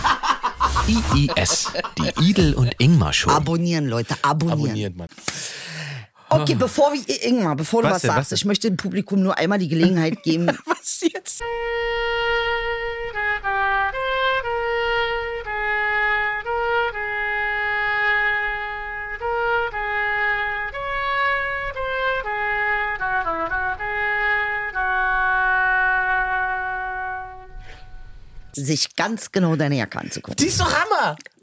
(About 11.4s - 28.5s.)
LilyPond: \new Staff \with { instrumentName = "oboe" } { \time 4/4 \tempo 4 = 119 ais'2.~ ais'8 gis'8 | g'4 c''4 ais'2 | gis'2 ais'4 gis'4~ | gis'2.~ gis'8 ais'8~ |
ais'8 gis'2 cis''4.~ | cis''8 c''4 gis'4. fis'8 e'8 | fis'8 gis'2 fis'4.~ | fis'1 | }